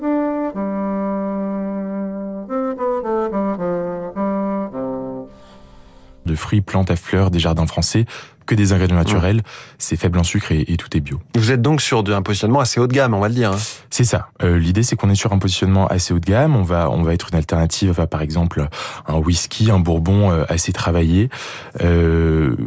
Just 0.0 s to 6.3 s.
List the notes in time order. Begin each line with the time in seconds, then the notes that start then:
0.00 D4
0.53 G3
2.47 C4
2.77 B3
3.02 A3
3.31 G3
3.57 F3
4.14 G3
4.70 C3